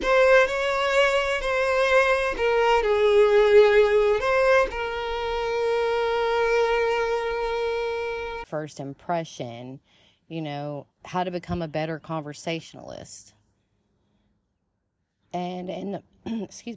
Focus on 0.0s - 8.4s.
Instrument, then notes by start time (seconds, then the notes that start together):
violin
0.02 C5
0.47 C#5
1.41 C5
2.37 A#4
2.83 G#4
4.20 C5
4.70 A#4